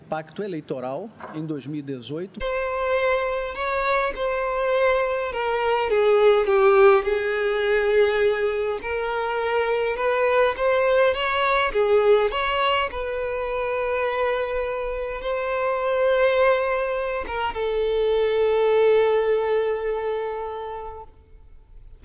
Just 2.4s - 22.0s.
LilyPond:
\new Staff \with { instrumentName = "violin" } { \time 4/4 \tempo 4 = 103 c''2 cis''4 c''4~ | c''4 ais'4 gis'4 g'4 | gis'2. ais'4~ | ais'4 b'4 c''4 cis''4 |
gis'4 cis''4 b'2~ | b'2 c''2~ | c''4. ais'8 a'2~ | a'1 | }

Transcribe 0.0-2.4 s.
impacto eleitoral em 2018,